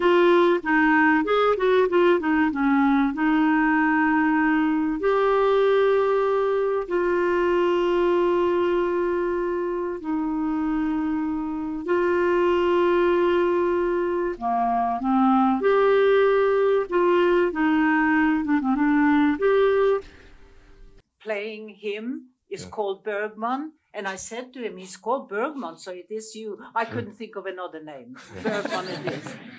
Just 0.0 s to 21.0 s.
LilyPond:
\new Staff \with { instrumentName = "clarinet" } { \time 4/4 \tempo 4 = 96 f'4 dis'4 gis'8 fis'8 f'8 dis'8 | cis'4 dis'2. | g'2. f'4~ | f'1 |
dis'2. f'4~ | f'2. ais4 | c'4 g'2 f'4 | dis'4. d'16 c'16 d'4 g'4 | }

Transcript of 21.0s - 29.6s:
playing him is called Bergman. And I said to him, he's called Bergman, so it is you. I couldn't think of another name. Bergman it is.